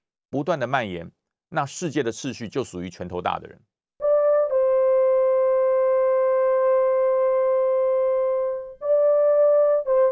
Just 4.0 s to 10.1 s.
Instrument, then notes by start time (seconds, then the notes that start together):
horn
4.00 D5
4.50 C5
8.81 D5
9.85 C5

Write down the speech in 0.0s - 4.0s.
不断的蔓延，那世界的秩序就属于拳头大的人。